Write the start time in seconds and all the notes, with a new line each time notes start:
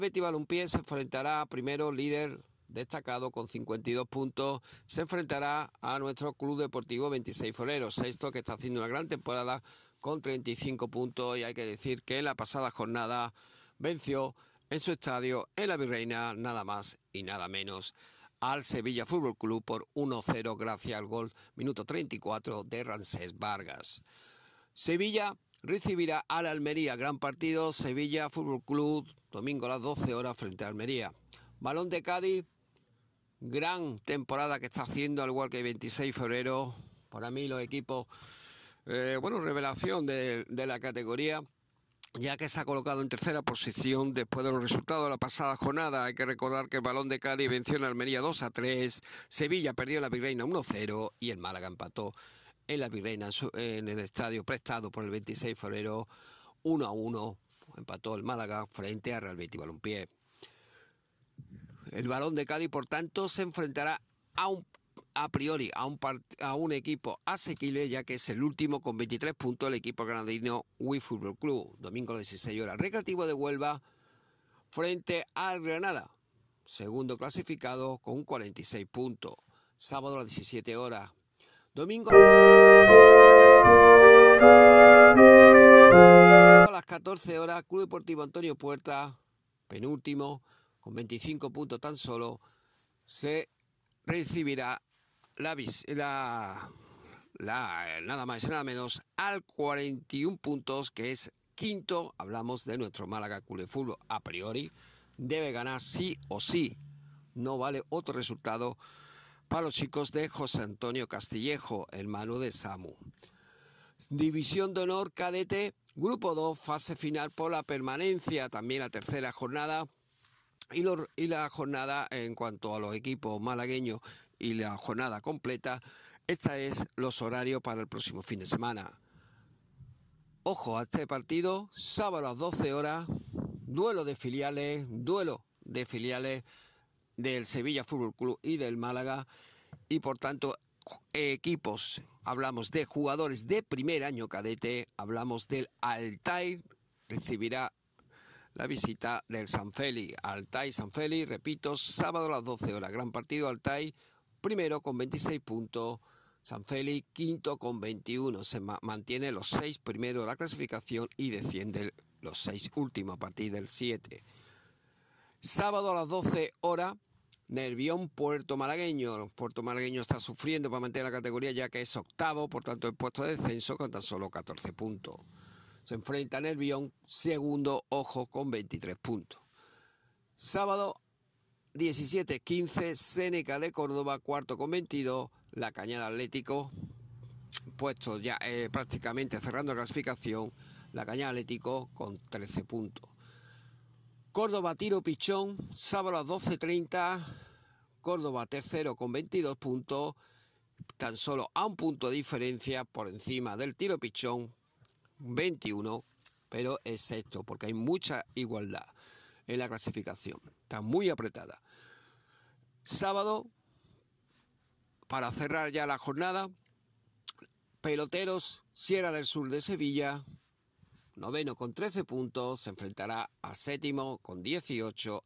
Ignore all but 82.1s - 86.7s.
82.10 G3 G4 A#4 D#5
82.87 A3 F4 C5
83.63 A#3 A#4 D5
84.00 G4
84.38 B3 G#4 D5 F5
85.14 C4 G4 C5 D#5
85.53 D5
85.90 F3 G#4 F5
86.29 D5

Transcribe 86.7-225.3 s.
a las 14 horas, Club Deportivo Antonio Puerta, penúltimo, con 25 puntos tan solo, se recibirá la, la nada más y nada menos al 41 puntos, que es quinto. Hablamos de nuestro Málaga Fútbol a priori. Debe ganar sí o sí. No vale otro resultado para los chicos de José Antonio Castillejo, hermano de Samu. División de honor cadete, grupo 2, fase final por la permanencia, también la tercera jornada. Y, y la jornada en cuanto a los equipos malagueños y la jornada completa esta es los horarios para el próximo fin de semana. Ojo a este partido, sábado a las 12 horas, duelo de filiales, duelo de filiales del Sevilla Fútbol Club y del Málaga y por tanto equipos, hablamos de jugadores de primer año cadete, hablamos del Altair, recibirá la visita del Sanfeli, Altai Sanfeli, repito, sábado a las 12 horas, gran partido Altai, primero con 26 puntos, San Félix quinto con 21, se mantiene los seis primeros de la clasificación y desciende los seis últimos a partir del 7. Sábado a las 12 horas, Nervión Puerto Malagueño. Puerto Malagueño está sufriendo para mantener la categoría ya que es octavo, por tanto el puesto de descenso con tan solo 14 puntos. Se enfrenta a Nervión, segundo, ojo, con 23 puntos. Sábado 17-15, Seneca de Córdoba, cuarto con 22, La Cañada Atlético, puesto ya eh, prácticamente cerrando la clasificación, La Cañada Atlético con 13 puntos. Córdoba Tiro Pichón, sábado a las 12.30, Córdoba tercero con 22 puntos, tan solo a un punto de diferencia por encima del Tiro Pichón, 21, pero es sexto porque hay mucha igualdad en la clasificación. Está muy apretada. Sábado, para cerrar ya la jornada, Peloteros, Sierra del Sur de Sevilla, noveno con 13 puntos, se enfrentará a séptimo con 18